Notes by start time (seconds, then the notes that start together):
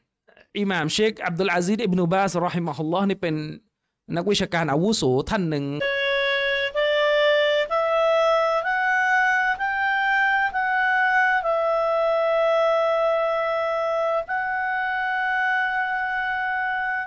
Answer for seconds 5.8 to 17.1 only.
5.80 C#5
6.74 D5
7.69 E5
8.63 F#5
9.57 G5
10.51 F#5
11.42 E5
14.27 F#5